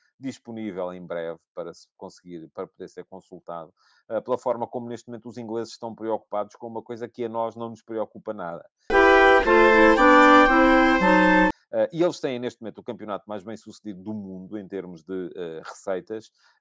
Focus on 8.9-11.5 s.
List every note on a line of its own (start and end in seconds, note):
8.90 9.43 E4
8.90 9.43 G4
8.90 9.42 B4
8.90 9.43 G5
9.44 9.96 A3
9.44 9.71 F4
9.44 9.97 C5
9.44 9.95 A5
9.72 9.97 E4
9.95 10.47 B3
9.95 10.48 D4
9.95 10.46 D5
9.95 11.00 G5
10.46 10.99 C4
10.46 11.00 E4
10.46 11.51 C5
10.99 11.51 F#3
10.99 11.51 D#4
10.99 11.51 A5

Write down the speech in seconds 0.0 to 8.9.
disponível em breve para se conseguir, para poder ser consultado, uh, pela forma como neste momento os ingleses estão preocupados com uma coisa que a nós não nos preocupa nada.